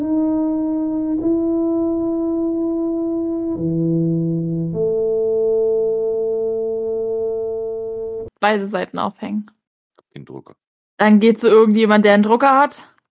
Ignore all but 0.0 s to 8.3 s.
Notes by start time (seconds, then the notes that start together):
0.00 D#4
1.20 E4
3.55 E3
4.73 A3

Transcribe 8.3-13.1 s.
beide Seiten aufhängen. Den Drucker. Dann geht zu irgendjemand, der einen Drucker hat.